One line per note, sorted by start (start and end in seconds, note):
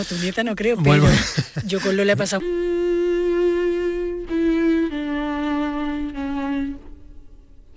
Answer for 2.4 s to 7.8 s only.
2.40 4.26 F4
4.29 4.90 E4
4.90 6.13 D4
6.13 6.75 C#4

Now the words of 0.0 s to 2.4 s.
tu nieta no creo, pero yo con Lola he pasado